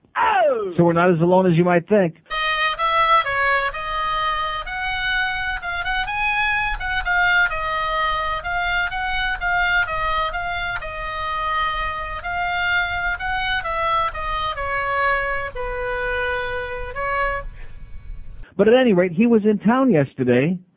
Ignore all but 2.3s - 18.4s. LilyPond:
\new Staff \with { instrumentName = "oboe" } { \time 4/4 \tempo 4 = 127 dis''4 e''4 cis''4 dis''4~ | dis''4 fis''2 f''8 fis''8 | gis''4. fis''8 f''4 dis''4~ | dis''4 f''4 fis''4 f''4 |
dis''4 f''4 dis''2~ | dis''4 f''2 fis''4 | e''4 dis''4 cis''2 | b'2. cis''4 | }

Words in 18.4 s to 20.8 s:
But at any rate, he was in town yesterday